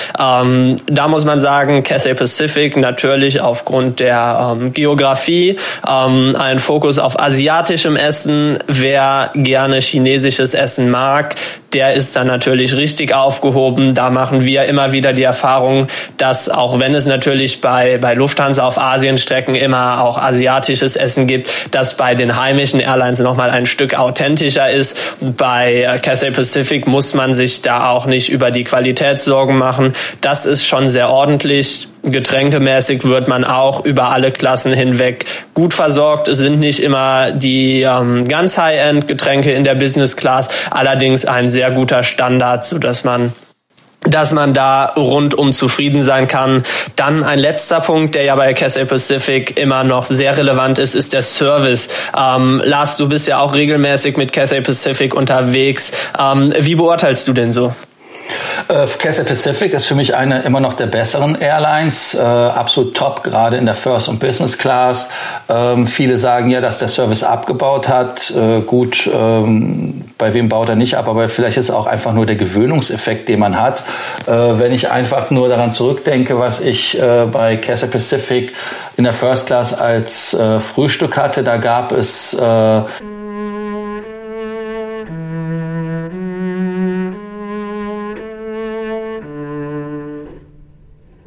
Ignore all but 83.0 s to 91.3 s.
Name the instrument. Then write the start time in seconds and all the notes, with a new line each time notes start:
cello
83.00 G#3
84.02 A3
85.08 E3
86.10 F#3
87.12 G#3
88.18 A3
89.22 D3